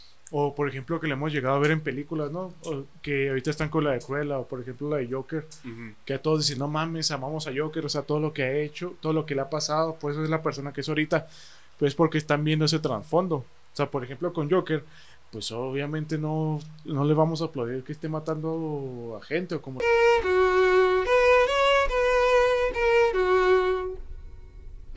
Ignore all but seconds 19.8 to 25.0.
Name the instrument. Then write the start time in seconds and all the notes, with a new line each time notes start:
violin
19.80 A#4
20.23 F#4
21.05 B4
21.46 C#5
21.88 B4
22.74 A#4
23.13 F#4